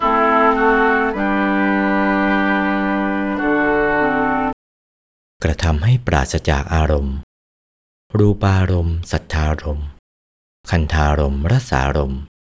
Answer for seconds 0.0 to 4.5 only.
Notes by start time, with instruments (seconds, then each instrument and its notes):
0.00 bassoon A3, clarinet C4, oboe E4, flute A4
0.55 oboe F#4
1.12 bassoon G3, clarinet D4, oboe G4, flute B4
3.37 bassoon D3, oboe F#4, flute A4
4.00 clarinet C4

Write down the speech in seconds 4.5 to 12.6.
กระทำให้ปราศจากอารมณ์รูปารมณ์สัทธารมณ์คันธารมณ์รสารมณ์